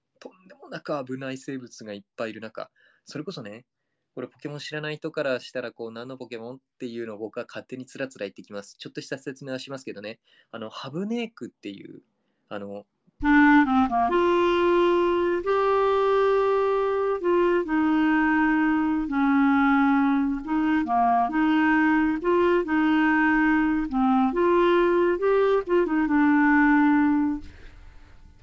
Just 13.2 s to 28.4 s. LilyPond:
\new Staff \with { instrumentName = "clarinet" } { \time 4/4 \tempo 4 = 135 d'4 c'8 ais8 f'2~ | f'4 g'2.~ | g'4 f'4 dis'2~ | dis'4~ dis'16 cis'2~ cis'8.~ |
cis'16 dis'4 ais4 dis'4.~ dis'16~ | dis'16 f'4 dis'2~ dis'8. | c'4 f'2 g'4 | f'8 dis'8 d'2. | }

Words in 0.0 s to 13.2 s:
とんでもなく危ない生物がいっぱいいる中それこそねこれポケモン知らない人からしたら、こう、何のポケモンっていうのを僕は勝手につらつら言ってきます。ちょっとした説明はしますけどね。あの、ハブネークっていう、あの、